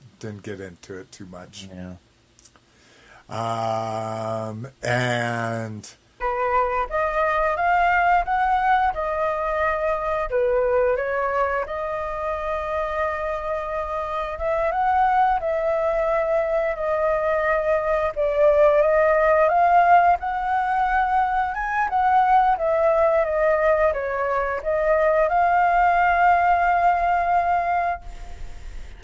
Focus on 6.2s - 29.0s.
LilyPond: \new Staff \with { instrumentName = "flute" } { \time 4/4 \tempo 4 = 88 b'4 dis''4 f''4 fis''4 | dis''2 b'4 cis''4 | dis''1 | e''8 fis''4 e''2 dis''8~ |
dis''4. d''4 dis''4 f''8~ | f''8 fis''2 gis''8 fis''4 | e''4 dis''4 cis''4 dis''4 | f''1 | }